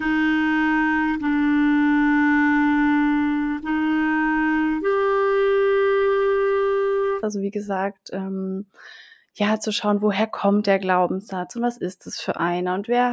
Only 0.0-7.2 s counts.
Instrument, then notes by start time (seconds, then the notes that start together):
clarinet
0.00 D#4
1.19 D4
3.63 D#4
4.81 G4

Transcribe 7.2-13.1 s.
Also wie gesagt, ähm, ja, zu schauen, woher kommt der Glaubenssatz und was ist es für einer und wer